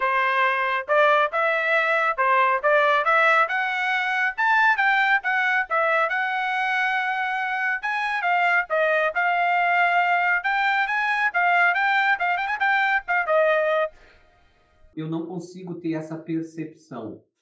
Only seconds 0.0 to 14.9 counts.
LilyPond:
\new Staff \with { instrumentName = "trumpet" } { \time 4/4 \tempo 4 = 138 c''2 d''4 e''4~ | e''4 c''4 d''4 e''4 | fis''2 a''4 g''4 | fis''4 e''4 fis''2~ |
fis''2 gis''4 f''4 | dis''4 f''2. | g''4 gis''4 f''4 g''4 | f''8 g''16 gis''16 g''4 f''8 dis''4. | }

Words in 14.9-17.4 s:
eu não consigo ter essa percepção